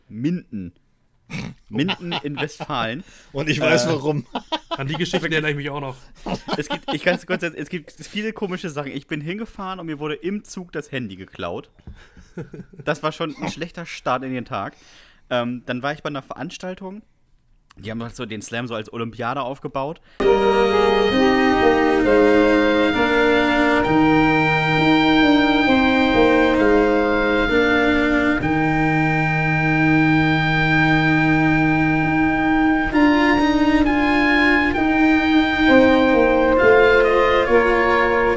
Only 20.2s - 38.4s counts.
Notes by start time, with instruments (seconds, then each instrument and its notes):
20.20 tuba G3, cello A#3, saxophone A#4, oboe D#5
20.67 saxophone G#4
21.11 tuba C4, cello D#4, saxophone G4
21.61 tuba A#3
22.03 tuba G#3, saxophone C5, oboe F5
22.92 tuba A#3, cello D4, saxophone A#4
23.83 tuba D#3, cello D#4, oboe G5
24.77 tuba D#4
25.22 tuba D4
25.66 tuba C4, saxophone C5
26.14 tuba A#3
26.58 tuba G#3, oboe F5
27.48 tuba A#3, cello D4, saxophone A#4
28.40 tuba D#3, cello D#4, oboe G5
32.02 tuba D#4
32.91 tuba D4, cello F4, oboe A#5
33.40 cello D#4
33.85 cello F4, oboe G#5
34.73 cello D#4, tuba D#4, oboe G5
35.67 tuba C4, saxophone C5
36.13 tuba A#3
36.56 tuba A3, cello F4, oboe F5
37.03 oboe D#5
37.45 tuba A#3, saxophone A#4, oboe C#5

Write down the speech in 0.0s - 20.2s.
Minden. Minden in Westfalen. Und ich weiß Äh. warum. An die Geschichte erinnere ich mich auch noch. Es gibt, ich kann es kurz, es gibt viele komische Sachen. Ich bin hingefahren und mir wurde im Zug das Handy geklaut. Das war schon ein schlechter Start in den Tag. Ähm, dann war ich bei einer Veranstaltung. Die haben halt so den Slam so als Olympiade aufgebaut.